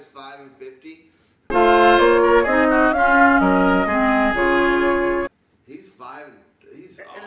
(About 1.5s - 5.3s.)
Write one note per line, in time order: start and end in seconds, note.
1.50 1.98 A3
1.50 2.45 F4
1.50 2.21 C5
1.50 1.98 F5
1.98 2.45 A#3
1.98 2.45 C#5
2.22 2.43 A#4
2.43 2.91 C4
2.43 2.93 D#4
2.43 2.66 G#4
2.43 2.92 D#5
2.70 2.94 F#4
2.91 3.38 C#4
2.91 3.88 C#4
2.91 3.41 F4
2.91 3.39 F5
3.39 3.86 F#3
3.39 3.86 A#4
3.39 4.33 D#5
3.86 4.33 G#3
3.86 4.34 C4
3.86 5.27 G#4
4.34 5.27 C#3
4.34 5.27 F4
4.34 5.27 C#5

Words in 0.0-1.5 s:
is five and fifty.